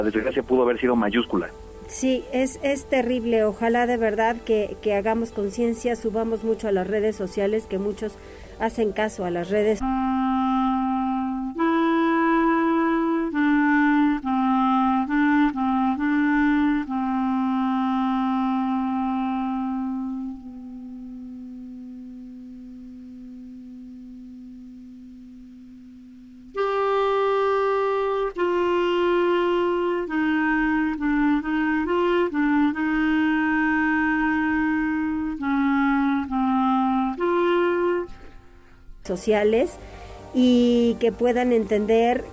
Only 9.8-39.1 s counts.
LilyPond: \new Staff \with { instrumentName = "clarinet" } { \time 4/4 \tempo 4 = 68 c'2 e'2 | d'4 c'4 d'8 c'8 d'4 | c'1 | b1~ |
b2. g'4~ | g'4 f'2 dis'4 | d'8 dis'8 f'8 d'8 dis'2~ | dis'4 cis'4 c'4 f'4 | }